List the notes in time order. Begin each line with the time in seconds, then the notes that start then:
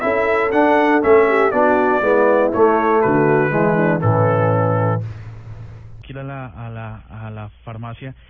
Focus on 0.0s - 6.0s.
0.00 C#4 E4 A4 E5
0.51 D4 F#5
1.01 A3 C#4 E5
1.27 G4
1.51 B3 D4 F#4 D5
2.01 G#3 B3 E4
2.52 A3 C#5
3.01 D3 F#4 B4
3.50 E3 G#3 E4
3.76 D4
4.00 A2 E3 C#4 A4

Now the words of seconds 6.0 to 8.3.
que ir a la, a la, a la farmacia